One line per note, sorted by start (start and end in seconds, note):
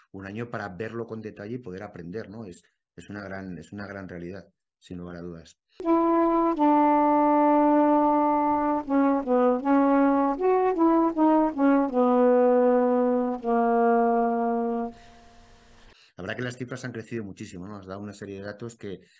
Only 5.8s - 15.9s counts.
5.80 6.54 E4
6.54 8.82 D4
8.84 9.22 C#4
9.23 9.60 B3
9.60 10.36 C#4
10.36 10.73 F#4
10.73 11.11 E4
11.13 11.51 D#4
11.53 11.89 C#4
11.89 13.39 B3
13.39 14.91 A#3